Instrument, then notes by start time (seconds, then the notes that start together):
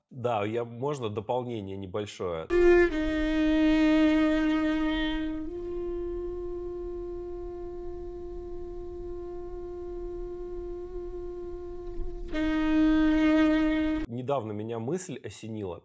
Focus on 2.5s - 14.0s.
viola
2.50 F4
2.90 D#4
5.46 F4
12.32 D#4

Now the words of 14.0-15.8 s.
Недавно меня мысль осенила.